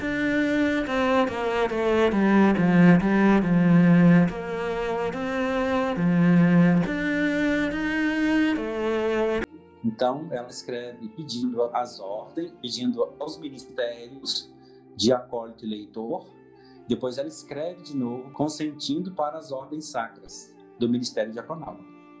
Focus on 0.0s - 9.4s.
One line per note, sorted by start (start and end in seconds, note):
0.00 0.86 D4
0.86 1.27 C4
1.27 1.70 A#3
1.70 2.12 A3
2.12 2.55 G3
2.57 3.00 F3
3.00 3.42 G3
3.42 4.28 F3
4.29 5.13 A#3
5.13 5.96 C4
5.96 6.82 F3
6.86 7.71 D4
7.71 8.56 D#4
8.56 9.42 A3